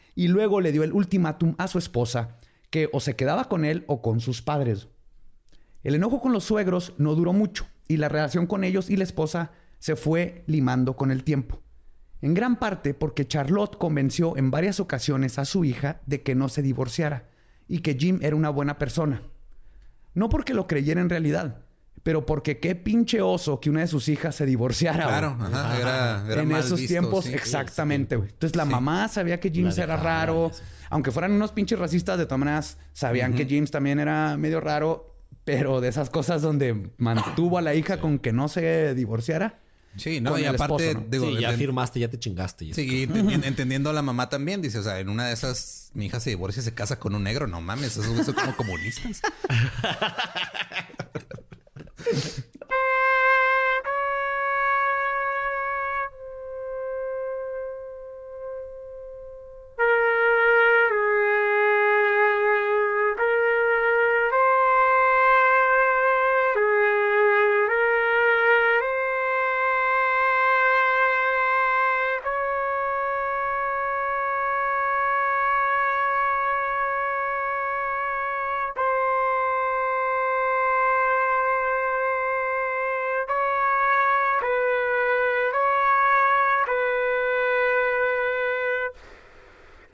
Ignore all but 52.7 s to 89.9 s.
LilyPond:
\new Staff \with { instrumentName = "trumpet" } { \time 4/4 \tempo 4 = 53 c''4 cis''2 c''4~ | c''2~ c''16 ais'4 gis'8.~ | gis'4~ gis'16 ais'4 c''4.~ c''16~ | c''16 gis'4 ais'4 c''4.~ c''16~ |
c''4~ c''16 cis''2~ cis''8.~ | cis''2. c''4~ | c''2. cis''4 | b'4 cis''4 b'2 | }